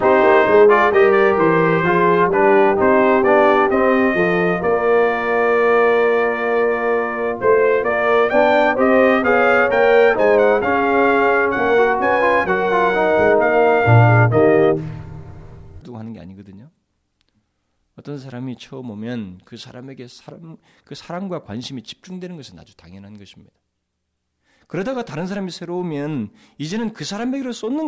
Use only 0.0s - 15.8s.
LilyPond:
<<
  \new Staff \with { instrumentName = "trumpet" } { \time 4/4 \tempo 4 = 130 c''4. d''8 dis''8 d''8 c''4~ | c''4 b'4 c''4 d''4 | dis''2 d''2~ | d''1 |
c''4 d''4 g''4 dis''4 | f''4 g''4 gis''8 fis''8 f''4~ | f''4 fis''4 gis''4 fis''4~ | fis''4 f''2 dis''4 | }
  \new Staff \with { instrumentName = "horn" } { \time 4/4 g'4 gis'4 ais'2 | gis'4 g'2.~ | g'4 a'4 ais'2~ | ais'1 |
c''4 ais'4 d''4 c''4 | cis''2 c''4 gis'4~ | gis'4 ais'4 b'4 ais'4~ | ais'2~ ais'8 gis'8 g'4 | }
  \new Staff \with { instrumentName = "trombone" } { \time 4/4 dis'4. f'8 g'2 | f'4 d'4 dis'4 d'4 | c'4 f'2.~ | f'1~ |
f'2 d'4 g'4 | gis'4 ais'4 dis'4 cis'4~ | cis'4. fis'4 f'8 fis'8 f'8 | dis'2 d'4 ais4 | }
  \new Staff \with { instrumentName = "tuba" } { \time 4/4 c'8 ais8 gis4 g4 e4 | f4 g4 c'4 b4 | c'4 f4 ais2~ | ais1 |
a4 ais4 b4 c'4 | b4 ais4 gis4 cis'4~ | cis'4 ais4 cis'4 fis4~ | fis8 gis8 ais4 ais,4 dis4 | }
>>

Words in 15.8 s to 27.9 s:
두고 하는 게 아니거든요. 어떤 사람이 처음 오면 그 사람에게 사람, 그 사랑과 관심이 집중되는 것은 아주 당연한 것입니다. 그러다가 다른 사람이 새로 오면 이제는 그 사람에게로 쏟는